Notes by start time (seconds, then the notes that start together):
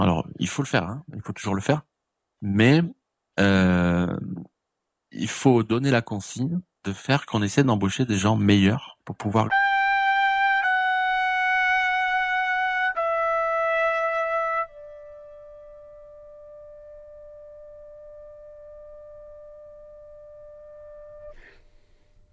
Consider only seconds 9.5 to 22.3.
9.50 G5
10.63 F#5
12.95 E5
14.67 D5